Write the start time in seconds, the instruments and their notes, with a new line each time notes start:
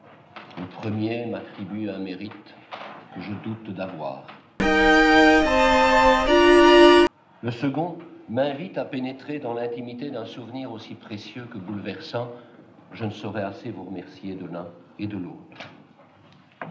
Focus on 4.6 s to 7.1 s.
4.60 cello D#4, viola A#4, violin D#5 G5
5.44 cello C4, viola C5, violin A5
6.26 cello D4, viola F4, violin D5 A#5